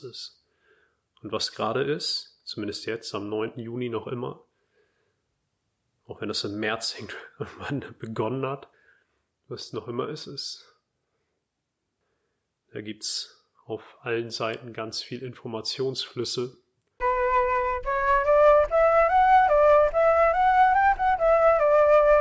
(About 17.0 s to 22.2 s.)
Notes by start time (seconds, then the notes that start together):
17.00 B4
17.84 C#5
18.24 D5
18.70 E5
19.08 F#5
19.48 D5
19.93 E5
20.33 F#5
20.74 G5
20.97 F#5
21.18 E5
21.59 D5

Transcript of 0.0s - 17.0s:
ist. Und was gerade ist, zumindest jetzt am 9. Juni noch immer, auch wenn das im März irgendwann begonnen hat, was noch immer ist, ist, da gibt's auf allen Seiten ganz viel Informationsflüsse